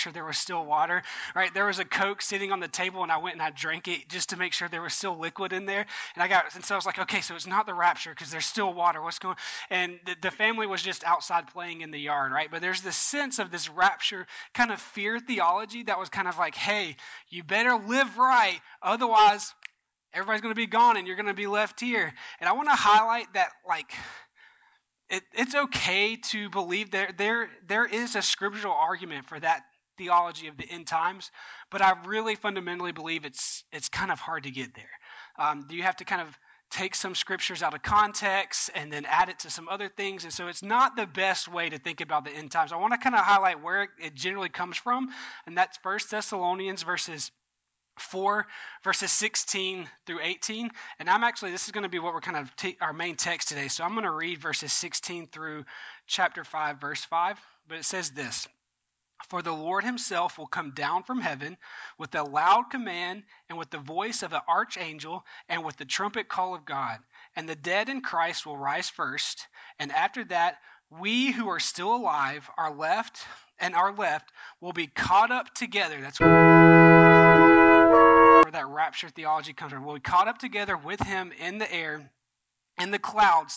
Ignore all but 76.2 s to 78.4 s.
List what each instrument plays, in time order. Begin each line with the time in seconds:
76.20 tuba E3, trombone E4, horn G#4, trumpet B4
77.33 tuba E4
77.89 horn A#4, trumpet C#5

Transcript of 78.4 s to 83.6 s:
where that rapture theology comes from. We'll be caught up together with him in the air in the clouds